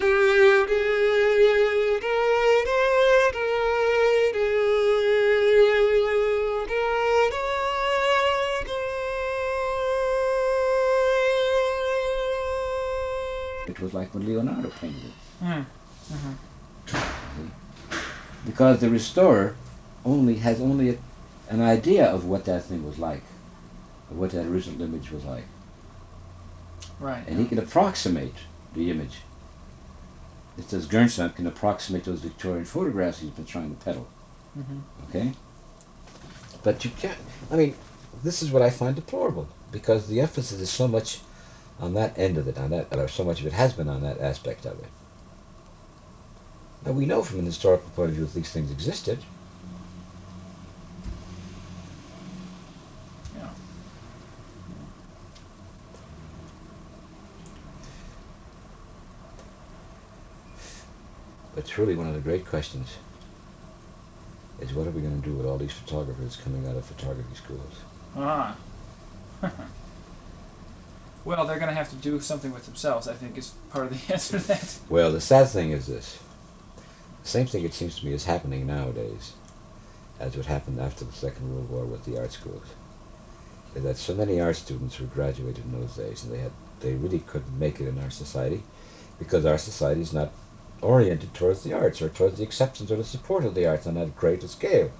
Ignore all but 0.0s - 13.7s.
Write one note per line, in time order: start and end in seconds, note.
0.00 0.67 G4
0.67 2.00 G#4
2.01 2.65 A#4
2.65 3.32 C5
3.32 4.32 A#4
4.32 6.66 G#4
6.68 7.31 A#4
7.31 8.64 C#5
8.66 13.66 C5